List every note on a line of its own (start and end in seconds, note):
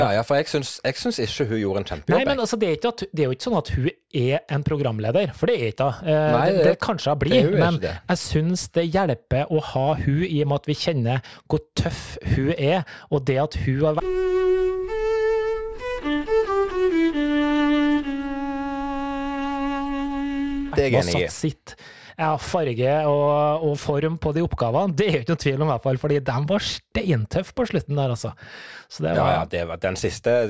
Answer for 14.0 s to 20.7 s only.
14.01 14.88 F#4
14.88 15.77 A4
15.79 16.02 B4
16.02 16.25 D4
16.27 16.46 A4
16.46 16.69 G4
16.70 16.91 F#4
16.91 17.13 E4
17.13 18.02 D4
18.03 20.71 C#4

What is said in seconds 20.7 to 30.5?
vært med og satt sitt ja, farge og, og, form på de oppgavene, det er jo ikke noen tvil om, i hvert fall, fordi de var steintøffe på slutten der, altså. Var, ja, ja, det var, den siste,